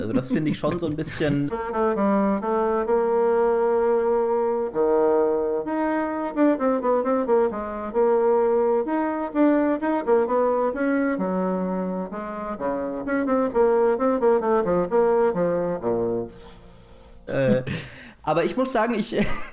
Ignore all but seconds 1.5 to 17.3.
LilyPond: \new Staff \with { instrumentName = "bassoon" } { \time 4/4 \tempo 4 = 130 ais8 a8 g4 a4 ais4~ | ais2. dis4~ | dis4 dis'4. d'8 c'8 b8 | c'8 ais8 gis4 ais2 |
dis'4 d'4 dis'8 ais8 b4 | cis'4 fis2 gis4 | cis4 cis'8 c'8 ais4 c'8 ais8 | a8 f8 ais4 f4 ais,4 | }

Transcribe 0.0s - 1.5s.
Also das finde ich schon so ein bisschen.